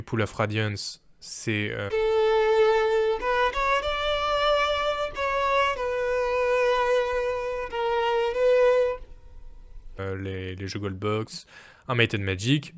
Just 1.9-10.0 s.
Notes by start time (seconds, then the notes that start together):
1.90 A4
3.20 B4
3.53 C#5
3.81 D5
5.15 C#5
5.76 B4
7.70 A#4
8.33 B4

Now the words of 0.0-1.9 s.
Pool of Radiance, c'est